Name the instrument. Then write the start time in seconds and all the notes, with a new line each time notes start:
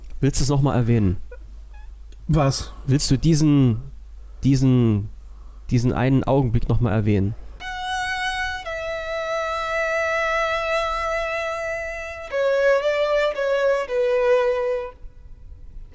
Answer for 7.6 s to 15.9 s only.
violin
7.60 F#5
8.64 E5
12.31 C#5
12.82 D5
13.35 C#5
13.88 B4